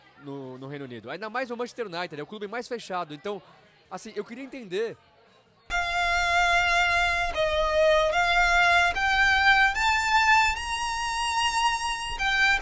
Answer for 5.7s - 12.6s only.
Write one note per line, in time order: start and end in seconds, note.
5.70 7.32 F5
7.34 8.12 D#5
8.12 8.93 F5
8.94 9.74 G5
9.74 10.55 A5
10.55 12.18 A#5
12.18 12.59 G5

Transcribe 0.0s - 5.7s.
no, no Reino Unido. Ainda mais o Manchester United, é o clube mais fechado. Então, assim, eu queria entender,